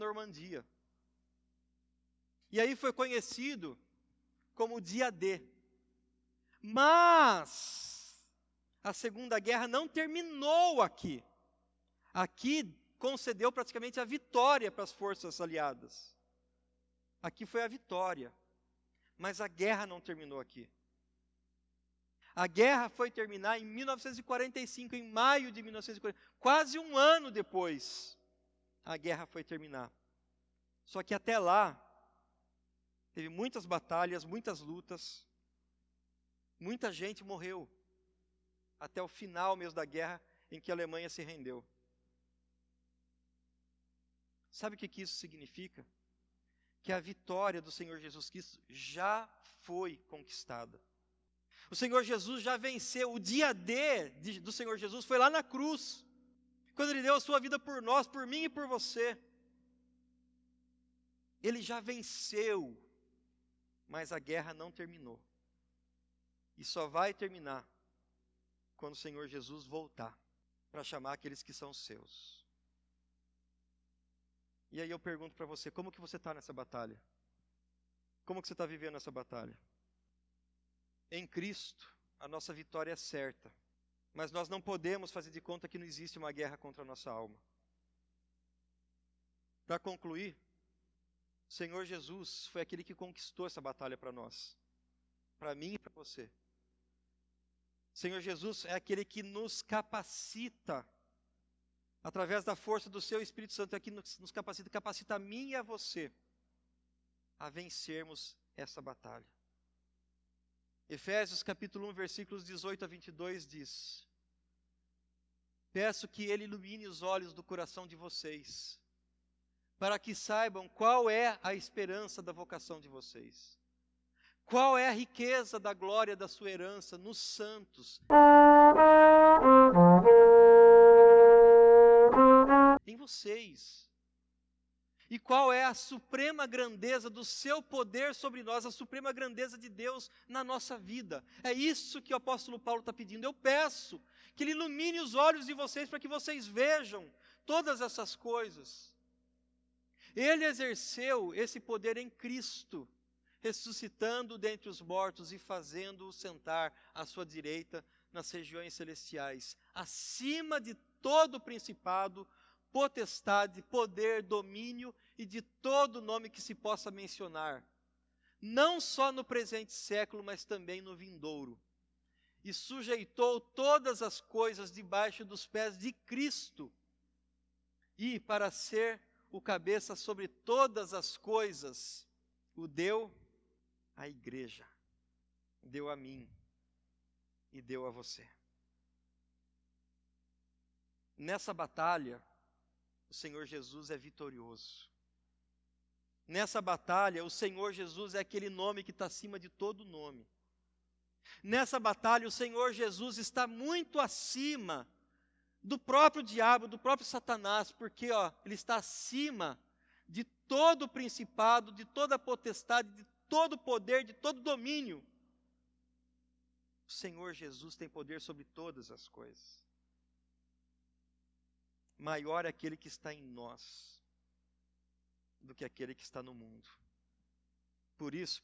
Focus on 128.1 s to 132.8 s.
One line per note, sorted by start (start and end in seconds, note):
128.10 128.75 D4
128.76 129.40 D#4
129.41 129.72 C4
129.72 130.02 F3
130.02 132.12 A#3
132.14 132.46 C4
132.46 132.77 C#4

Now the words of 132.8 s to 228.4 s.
em vocês, e qual é a suprema grandeza do seu poder sobre nós, a suprema grandeza de Deus na nossa vida. É isso que o apóstolo Paulo está pedindo. Eu peço que Ele ilumine os olhos de vocês para que vocês vejam todas essas coisas. Ele exerceu esse poder em Cristo ressuscitando dentre os mortos e fazendo-o sentar à sua direita nas regiões celestiais, acima de todo principado, potestade, poder, domínio e de todo nome que se possa mencionar, não só no presente século, mas também no vindouro. E sujeitou todas as coisas debaixo dos pés de Cristo, e para ser o cabeça sobre todas as coisas, o deu à igreja, deu a mim e deu a você. Nessa batalha, o Senhor Jesus é vitorioso. Nessa batalha, o Senhor Jesus é aquele nome que está acima de todo nome. Nessa batalha, o Senhor Jesus está muito acima do próprio diabo, do próprio Satanás, porque ó, ele está acima de todo o principado, de toda a potestade, de todo o poder, de todo o domínio. O Senhor Jesus tem poder sobre todas as coisas. Maior é aquele que está em nós do que aquele que está no mundo. Por isso,